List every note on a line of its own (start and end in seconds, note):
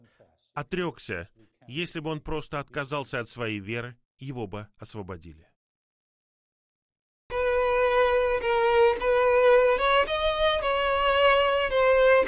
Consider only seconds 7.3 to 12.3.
7.30 8.40 B4
8.41 8.96 A#4
9.00 9.78 B4
9.78 10.05 C#5
10.06 10.61 D#5
10.61 11.70 C#5
11.70 12.25 C5